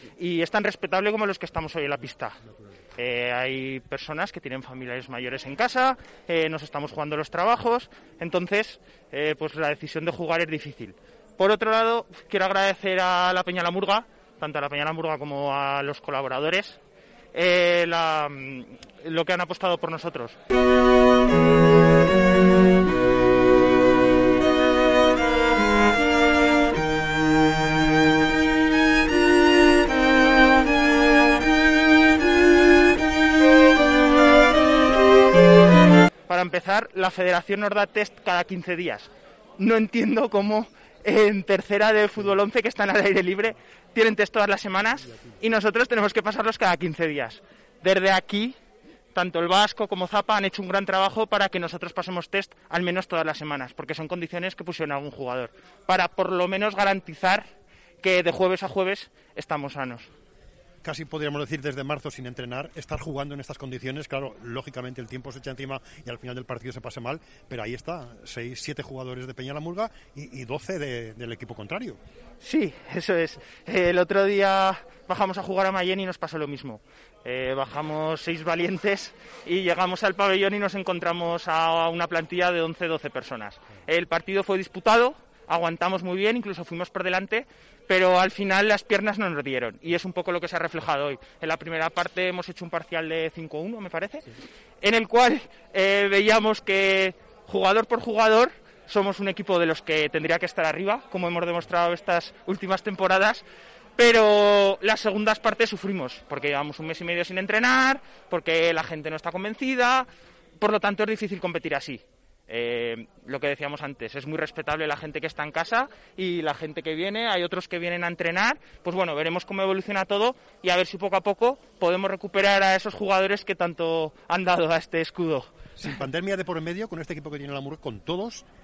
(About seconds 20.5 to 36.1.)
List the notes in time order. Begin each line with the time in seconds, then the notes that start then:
20.50 B3 F#4 D#5
21.28 E3 G#4 C#5
22.07 F#3 A#3 F#4
22.86 B2 D#4 B4
24.40 B3 D#5
25.16 A#3 B4 F5
25.56 G#3
25.93 A#3 D4 A#4
26.72 D#3 D#4 G5
28.29 D#4
28.71 G#5
29.08 D4 F4 A#5
29.87 C4 D#4 G5
30.64 A#3 D4 G#5
31.40 D#4 G5
32.17 D4 F4 G#5
32.96 D#4 G5
33.39 C5
33.75 B3 D4 D5
34.17 F5
34.49 D#4 D#5
34.55 C4
34.94 G4 C5
35.32 F3 G#4 D5
35.67 D4 B4 D#5
35.88 A4 F5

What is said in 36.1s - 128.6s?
Para empezar, la federación nos da test cada 15 días. No entiendo cómo en tercera de fútbol 11, que están al aire libre, tienen test todas las semanas y nosotros tenemos que pasarlos cada 15 días. Desde aquí, tanto el Vasco como Zapa han hecho un gran trabajo para que nosotros pasemos test al menos todas las semanas, porque son condiciones que pusieron algún jugador, para por lo menos garantizar que de jueves a jueves estamos sanos. Casi podríamos decir desde marzo sin entrenar, estar jugando en estas condiciones, claro, lógicamente el tiempo se echa encima y al final del partido se pase mal, pero ahí está, seis, siete jugadores de Peña la Murga y, 12 de, del equipo contrario. Sí, eso es. El otro día bajamos a jugar a Mayen y nos pasó lo mismo. Eh, bajamos seis valientes y llegamos al pabellón y nos encontramos a una plantilla de 11-12 personas. El partido fue disputado, aguantamos muy bien, incluso fuimos por delante, pero al final las piernas no nos dieron y es un poco lo que se ha reflejado hoy. En la primera parte hemos hecho un parcial de 5-1, me parece, en el cual eh, veíamos que jugador por jugador somos un equipo de los que tendría que estar arriba, como hemos demostrado estas últimas temporadas, pero las segundas partes sufrimos, porque llevamos un mes y medio sin entrenar, porque la gente no está convencida, por lo tanto es difícil competir así. Eh, lo que decíamos antes, es muy respetable la gente que está en casa y la gente que viene, hay otros que vienen a entrenar, pues bueno, veremos cómo evoluciona todo y a ver si poco a poco podemos recuperar a esos jugadores que tanto han dado a este escudo. Sin pandemia de por medio, con este equipo que tiene la Murga, con todos,